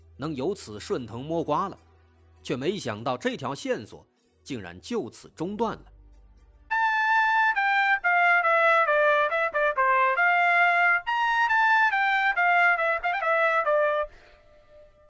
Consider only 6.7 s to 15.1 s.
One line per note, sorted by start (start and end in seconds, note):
6.70 7.55 A5
7.55 7.98 G5
8.03 8.43 F5
8.43 8.86 E5
8.86 9.29 D5
9.30 9.52 E5
9.53 9.75 D5
9.76 10.16 C5
10.16 11.03 F5
11.06 11.49 A#5
11.49 11.91 A5
11.91 12.34 G5
12.35 12.77 F5
12.77 12.99 E5
13.03 13.13 F5
13.13 13.21 G5
13.21 13.64 E5
13.65 14.08 D5